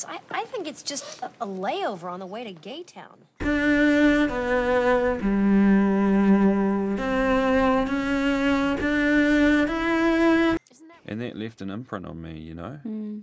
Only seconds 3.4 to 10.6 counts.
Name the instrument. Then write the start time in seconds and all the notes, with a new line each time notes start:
cello
3.43 D4
4.29 B3
5.21 G3
6.97 C4
7.87 C#4
8.80 D4
9.67 E4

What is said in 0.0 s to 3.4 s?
I, I think it's just a, a layover on the way to Gay Town.